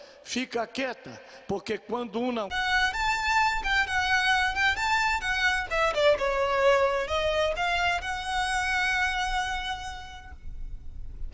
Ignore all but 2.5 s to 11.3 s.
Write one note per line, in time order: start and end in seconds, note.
2.50 2.93 F#5
2.93 3.62 A5
3.63 3.86 G5
3.86 4.54 F#5
4.54 4.76 G5
4.76 5.20 A5
5.20 5.67 F#5
5.70 5.93 E5
5.94 6.17 D5
6.18 7.07 C#5
7.07 7.53 D#5
7.56 8.01 F5
8.01 10.31 F#5